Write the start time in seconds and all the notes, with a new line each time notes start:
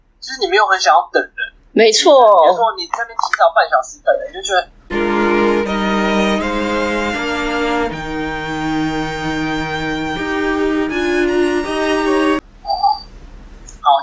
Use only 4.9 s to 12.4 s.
4.90 G#3 D4 F4 A#4
5.64 G3 D#4 A#4 D#5
6.39 G#3 C5 F5
7.13 A#3 D4 A#4
7.89 D#3 D#4 G5
10.15 D#4 G4
10.89 D4 F4 G#5
11.27 A#5
11.63 D#4 G4 D#5
12.05 C#5